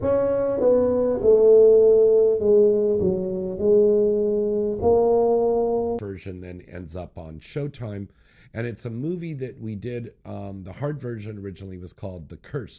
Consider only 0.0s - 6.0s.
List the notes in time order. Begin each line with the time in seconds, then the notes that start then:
0.01 C#4
0.59 B3
1.21 A3
2.39 G#3
2.99 F#3
3.58 G#3
4.81 A#3